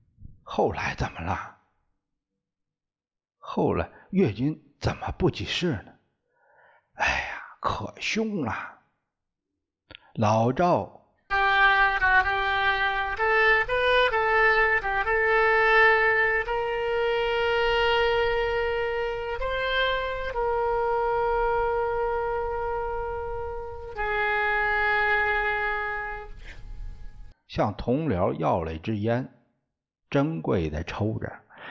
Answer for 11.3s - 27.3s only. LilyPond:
\new Staff \with { instrumentName = "oboe" } { \time 4/4 \tempo 4 = 128 g'4. fis'8 g'2 | a'4 b'4 a'4. g'8 | a'2. ais'4~ | ais'1~ |
ais'4~ ais'16 c''2 ais'8.~ | ais'1~ | ais'2. gis'4~ | gis'1 | }